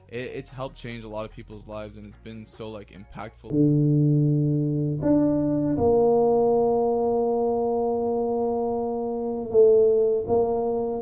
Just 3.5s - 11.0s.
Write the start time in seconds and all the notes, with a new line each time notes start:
3.50 D3
5.02 D4
5.77 A#3
9.50 A3
10.27 A#3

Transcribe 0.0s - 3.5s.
it, it's helped change a lot of people's lives and it's been so like impactful